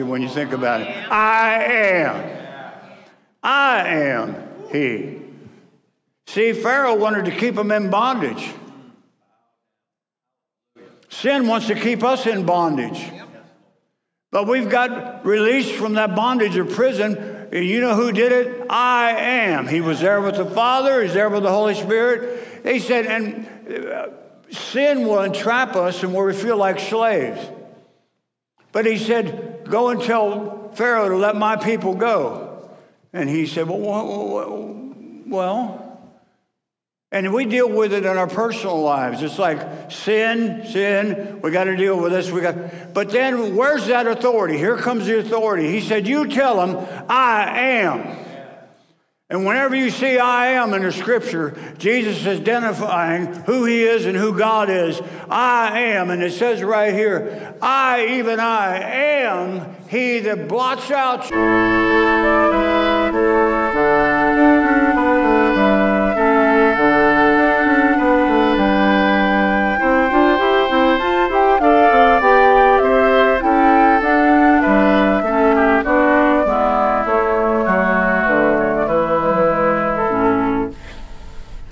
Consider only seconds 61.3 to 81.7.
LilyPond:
<<
  \new Staff \with { instrumentName = "flute" } { \time 4/4 \tempo 4 = 99 cis''4. d''8 e''4 cis''4 | fis''2. e''4~ | e''4 fis''2. | g''1 |
a''8 g''8 f''4 g''4 e''4 | g''4 fis''4 e''2 | d''2 cis''2 | b'8 cis''16 d''16 b'4.~ b'16 a'4~ a'16 | }
  \new Staff \with { instrumentName = "oboe" } { \time 4/4 a'2 b'4 a'4~ | a'2 b'2 | a'2. b'4~ | b'2 c''2~ |
c''4 d''2 c''4 | a'2 b'4 a'8 g'8 | fis'4 e'2 fis'4~ | fis'4 e'2. | }
  \new Staff \with { instrumentName = "clarinet" } { \time 4/4 e'1 | d'1 | cis'4 d'2.~ | d'2 e'8 f'8 g'8 e'8 |
f'8 g'8 a'4 g'2 | e'4 d'2 cis'4 | d'4 b4 a2~ | a4. gis16 fis16 gis4 cis'4 | }
  \new Staff \with { instrumentName = "bassoon" } { \time 4/4 a,4 a4 gis4 a4 | d4 d'8 cis'8 b8 a8 g4 | a4 d4 d'8 cis'8 b8 a8 | g2 c'8 d'8 e'8 c'8 |
f'8 e'8 d'8 c'8 b4 c'4 | cis'4 d'4 g4 a4 | b4 gis4 a4 fis4 | d4 e2 a,4 | }
>>